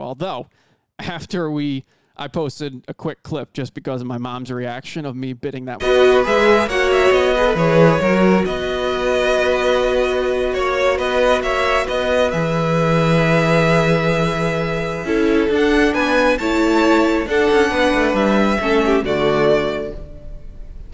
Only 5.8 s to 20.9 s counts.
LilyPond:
<<
  \new Staff \with { instrumentName = "violin" } { \time 4/4 \tempo 4 = 136 dis''4 e''4 fis''8 e''8 dis''4 | cis''2 dis''2~ | dis''2~ dis''8. cis''4 dis''16~ | dis''8. e''4 dis''4 e''4~ e''16~ |
e''1~ | e''2 fis''4 gis''4 | a''2 fis''2 | e''2 d''2 | }
  \new Staff \with { instrumentName = "violin" } { \time 4/4 b'2 cis''4. b'8~ | b'4 ais'4 b'2~ | b'2~ b'8. cis''4 b'16~ | b'8. cis''4 b'2~ b'16~ |
b'1~ | b'4 a'2 b'4 | cis''2 a'4 b'4~ | b'4 a'8 g'8 fis'2 | }
  \new Staff \with { instrumentName = "viola" } { \time 4/4 fis'4 gis'4 fis'4. gis'16 a'16 | gis'4 fis'2.~ | fis'1~ | fis'2~ fis'8. gis'4~ gis'16~ |
gis'1~ | gis'4 e'4 d'2 | e'2 d'2~ | d'4 cis'4 a2 | }
  \new Staff \with { instrumentName = "cello" } { \time 4/4 b4 gis4 ais4 b4 | e4 fis4 b2~ | b2~ b8. ais4 b16~ | b8. ais4 b4 e4~ e16~ |
e1~ | e4 cis'4 d'4 b4 | a2 d'8 cis'8 b8 a8 | g4 a4 d2 | }
>>